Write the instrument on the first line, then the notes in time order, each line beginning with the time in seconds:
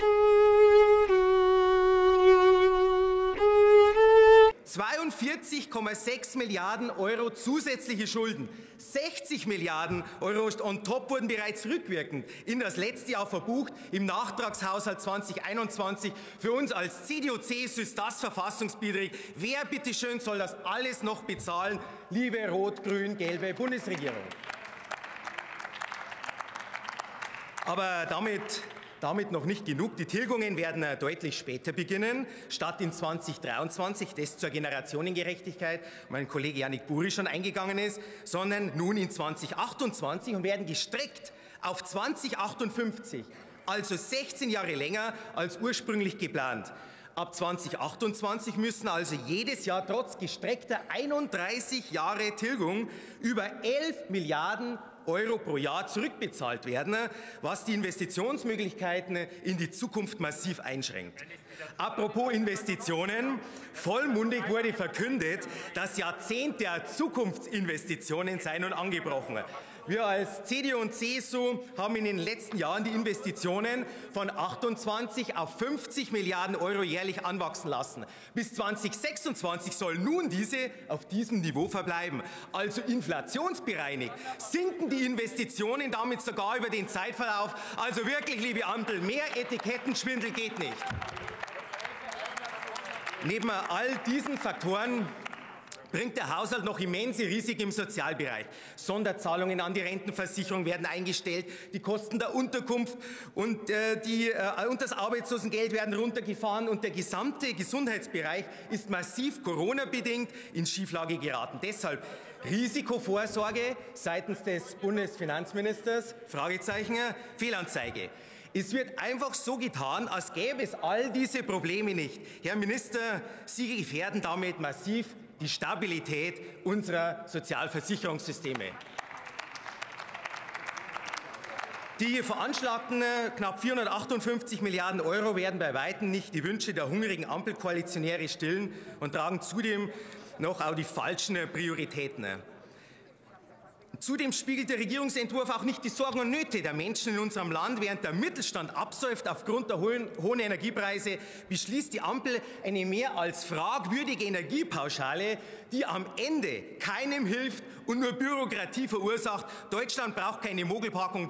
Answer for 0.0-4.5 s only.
violin
0.00 G#4
1.08 F#4
3.38 G#4
3.95 A4